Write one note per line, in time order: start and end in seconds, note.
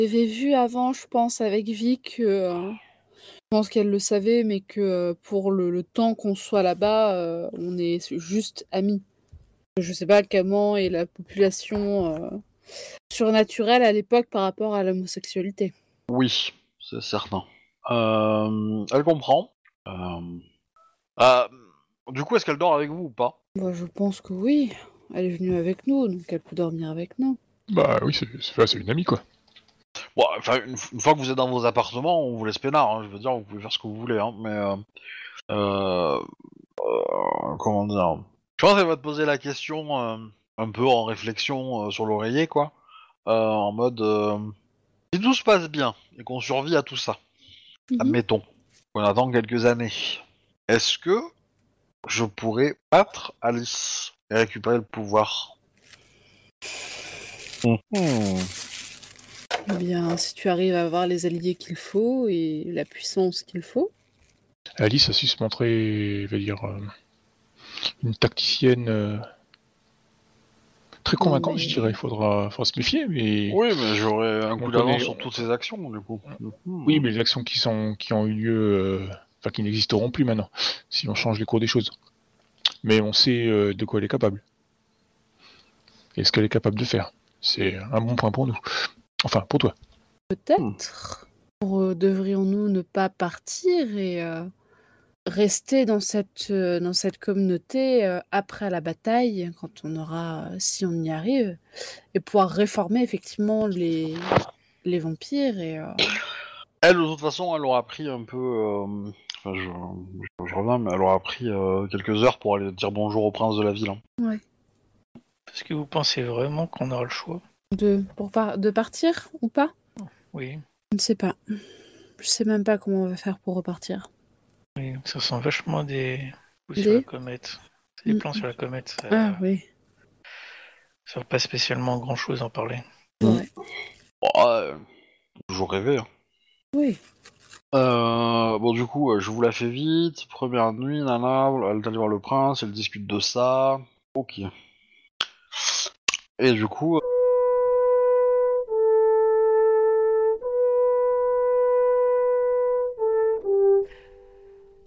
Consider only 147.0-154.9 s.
147.00 148.68 B4
148.68 150.39 A4
150.41 152.97 B4
152.97 153.40 A4
153.43 153.86 G4